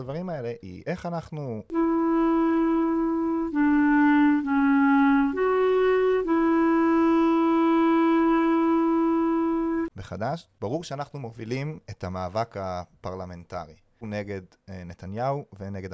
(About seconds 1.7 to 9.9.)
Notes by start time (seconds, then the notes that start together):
1.70 E4
3.51 D4
4.42 C#4
5.33 F#4
6.24 E4